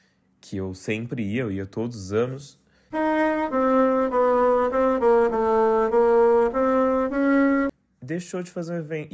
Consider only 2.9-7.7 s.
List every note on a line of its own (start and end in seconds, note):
2.92 3.50 D#4
3.50 4.10 C4
4.10 4.70 B3
4.71 5.00 C4
5.00 5.30 A#3
5.30 5.90 A3
5.90 6.50 A#3
6.52 7.10 C4
7.10 7.69 C#4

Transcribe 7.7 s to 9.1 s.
deixou de fazer um evento.